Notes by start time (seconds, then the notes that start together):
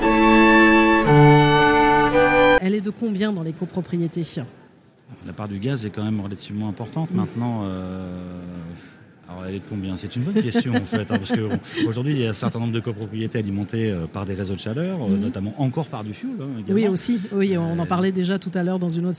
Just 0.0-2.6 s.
0.00 A3 E4 C#5 A5
1.05 D3 D4 A4 F#5
1.58 D4
2.10 B3 B4 G5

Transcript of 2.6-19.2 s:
elle est de combien dans les copropriétés? La part du gaz est quand même relativement importante. Maintenant, euh, alors elle est de combien? C'est une bonne question en fait, hein, parce qu'aujourd'hui il y a un certain nombre de copropriétés alimentées euh, par des réseaux de chaleur, euh, mhm. notamment encore par du fuel. Hein, oui aussi, oui, on en euh, parlait déjà tout à l'heure dans une autre